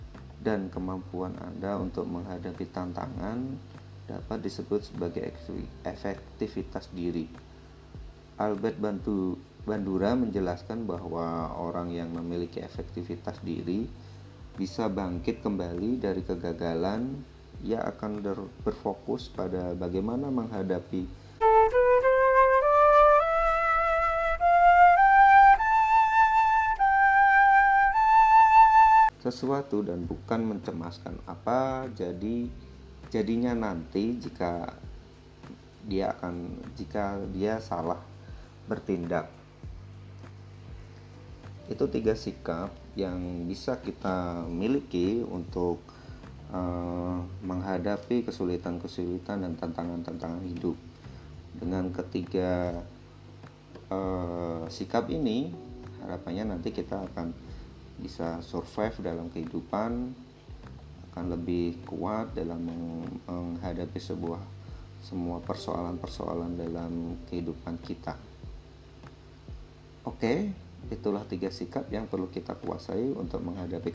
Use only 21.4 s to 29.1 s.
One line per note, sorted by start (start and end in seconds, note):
21.41 21.70 A4
21.72 22.01 B4
22.02 22.61 C5
22.61 23.19 D5
23.19 24.38 E5
24.39 24.96 F5
24.96 25.56 G5
25.57 26.76 A5
26.78 27.92 G5
27.92 29.09 A5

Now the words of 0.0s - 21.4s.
dan kemampuan Anda untuk menghadapi tantangan dapat disebut sebagai efektivitas diri. Albert Bantu Bandura menjelaskan bahwa orang yang memiliki efektivitas diri bisa bangkit kembali dari kegagalan, ia akan berfokus pada bagaimana menghadapi